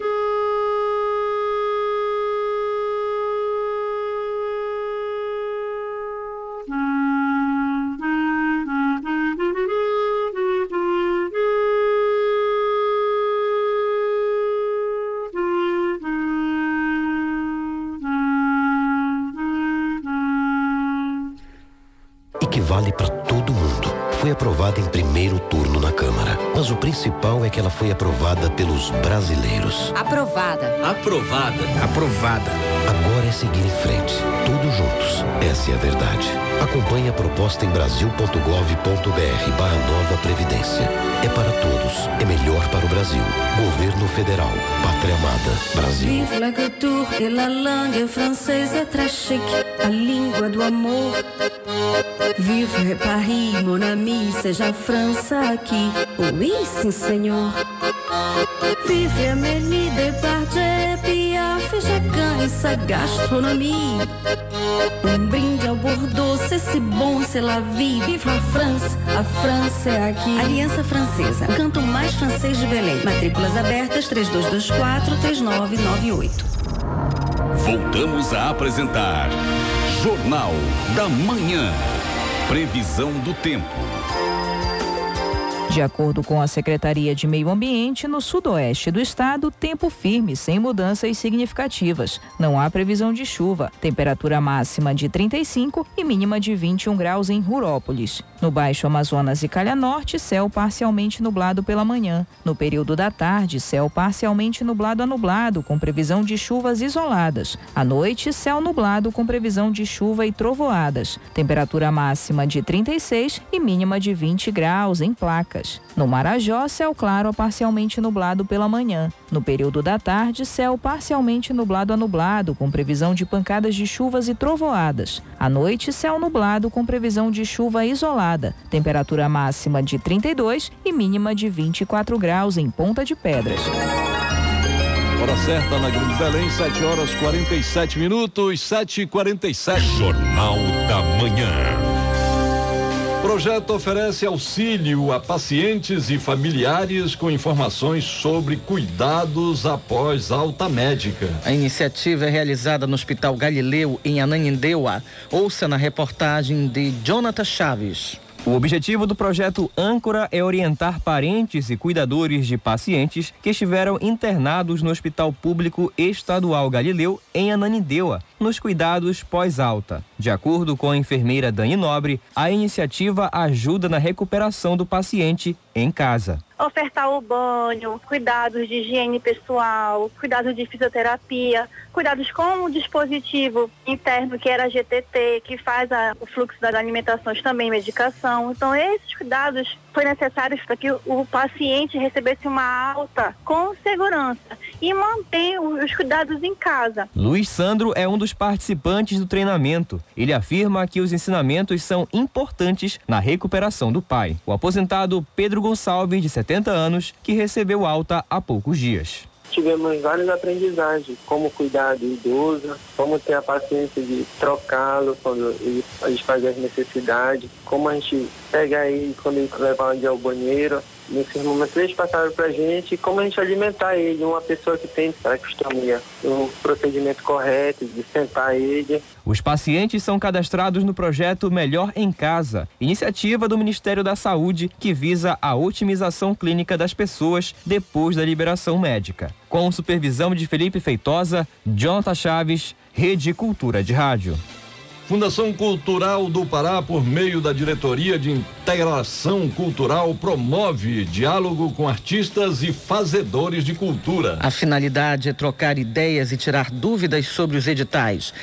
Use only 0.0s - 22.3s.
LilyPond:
\new Staff \with { instrumentName = "clarinet" } { \time 4/4 \tempo 4 = 90 gis'1~ | gis'1~ | gis'2 cis'2 | dis'4 cis'8 dis'8 f'16 fis'16 gis'4 fis'8 |
f'4 gis'2.~ | gis'2. f'4 | dis'2. cis'4~ | cis'4 dis'4 cis'2 | }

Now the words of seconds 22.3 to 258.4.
e que vale para todo mundo. Foi aprovada em primeiro turno na Câmara. Mas o principal é que ela foi aprovada pelos brasileiros. Aprovada. Aprovada. Aprovada. Agora é seguir em frente, todos juntos. Essa é a verdade. Acompanhe a proposta em brasil.gov.br barra nova Previdência. É para todos, é melhor para o Brasil. Governo Federal, Pátria Amada, Brasil. Vive la culture et la langue française très chic, a língua do amor. Vive Paris, mon ami, seja a França aqui. Oui, sim, senhor. Vive Amélie Depardieu, Piaf, Jacan e sa gastronomie. Um brinde ao Bordeaux, c'est si bon, c'est la vie. Vive a France, a França é aqui. Aliança Francesa, o canto mais francês de Belém. Matrículas abertas 3224 3998. Voltamos a apresentar Jornal da Manhã. Previsão do tempo. De acordo com a Secretaria de Meio Ambiente, no sudoeste do estado, tempo firme, sem mudanças significativas. Não há previsão de chuva. Temperatura máxima de 35 e mínima de 21 graus em Rurópolis. No Baixo Amazonas e Calha Norte, céu parcialmente nublado pela manhã. No período da tarde, céu parcialmente nublado a nublado, com previsão de chuvas isoladas. À noite, céu nublado com previsão de chuva e trovoadas. Temperatura máxima de 36 e mínima de 20 graus em placas. No Marajó, céu claro a parcialmente nublado pela manhã. No período da tarde, céu parcialmente nublado a nublado, com previsão de pancadas de chuvas e trovoadas. À noite, céu nublado com previsão de chuva isolada. Temperatura máxima de 32 e mínima de 24 graus em Ponta de Pedras. Hora certa na Grande Belém, 7 horas 47 minutos, 7 e 47 Jornal da Manhã. Projeto oferece auxílio a pacientes e familiares com informações sobre cuidados após alta médica. A iniciativa é realizada no Hospital Galileu, em Ananindeua. Ouça na reportagem de Jonathan Chaves. O objetivo do projeto Âncora é orientar parentes e cuidadores de pacientes que estiveram internados no Hospital Público Estadual Galileu, em Ananindeua, nos cuidados pós-alta. De acordo com a enfermeira Dani Nobre, a iniciativa ajuda na recuperação do paciente em casa ofertar o banho, cuidados de higiene pessoal, cuidados de fisioterapia, cuidados com o dispositivo interno que era a GTT, que faz a, o fluxo das alimentações também, medicação. Então, esses cuidados foram necessários para que o paciente recebesse uma alta com segurança e manter os cuidados em casa. Luiz Sandro é um dos participantes do treinamento. Ele afirma que os ensinamentos são importantes na recuperação do pai. O aposentado Pedro Gonçalves, de 70 anos, que recebeu alta há poucos dias tivemos várias aprendizagens, como cuidar do idoso, como ter a paciência de trocá-lo quando a gente faz as necessidades, como a gente pega ele quando ele levar ele ao banheiro, nesses momentos eles passaram para a gente como a gente alimentar ele, uma pessoa que tem traqueostomia, o procedimento correto de sentar ele. Os pacientes são cadastrados no projeto Melhor em Casa, iniciativa do Ministério da Saúde que visa a otimização clínica das pessoas depois da liberação médica. Com supervisão de Felipe Feitosa, Jonathan Chaves, Rede Cultura de Rádio. Fundação Cultural do Pará, por meio da Diretoria de Integração Cultural, promove diálogo com artistas e fazedores de cultura. A finalidade é trocar ideias e tirar dúvidas sobre os editais.